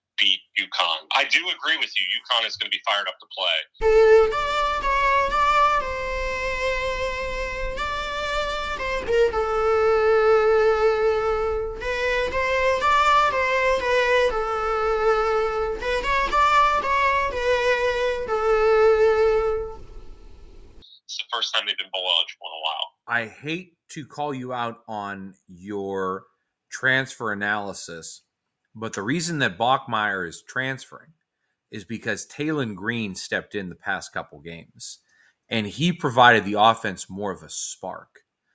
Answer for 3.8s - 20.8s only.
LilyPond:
\new Staff \with { instrumentName = "viola" } { \time 4/4 \tempo 4 = 120 a'4 d''4 cis''4 d''4 | c''1 | d''2 c''8 ais'8 a'4~ | a'1 |
b'4 c''4 d''4 c''4 | b'4 a'2. | b'8 cis''8 d''4 cis''4 b'4~ | b'4 a'2. | }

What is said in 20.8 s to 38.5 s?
It's the first time they've been bowl eligible in a while. I hate to call you out on your transfer analysis, but the reason that Bachmeier is transferring is because Taylen Green stepped in the past couple games and he provided the offense more of a spark.